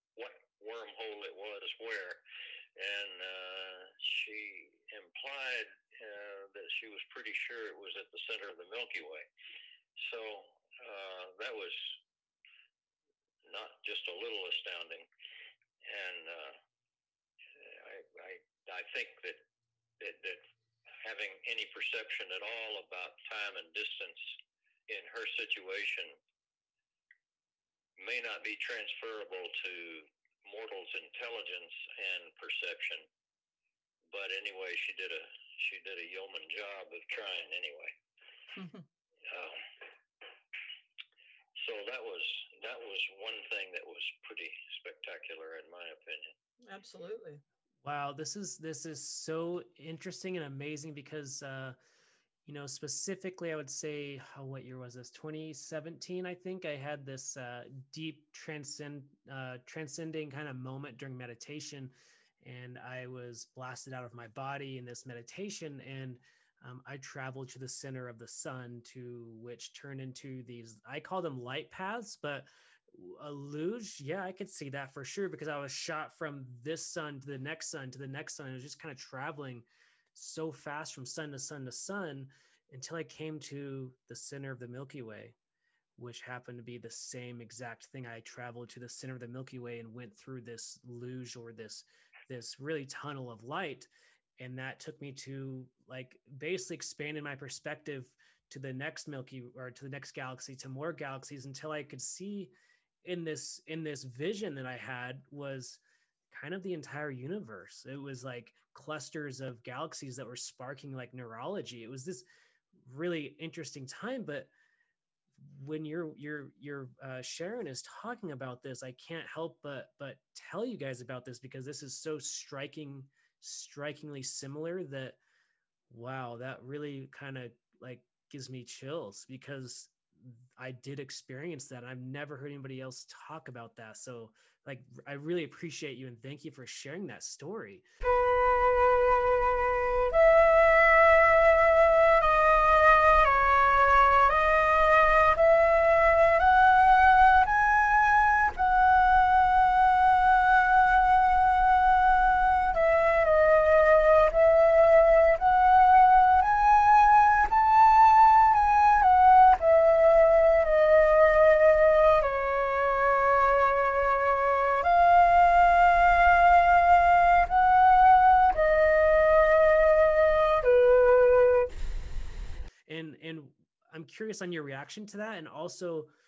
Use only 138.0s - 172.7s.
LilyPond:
\new Staff \with { instrumentName = "flute" } { \time 4/4 \tempo 4 = 57 b'2 e''2 | dis''4 cis''4 dis''4 e''4 | fis''4 gis''4 fis''2~ | fis''2 e''8 dis''4 e''8~ |
e''8 fis''4 gis''4 a''4 gis''8 | fis''8 e''4 dis''4. cis''4~ | cis''4. f''2~ f''8 | fis''4 dis''2 b'4 | }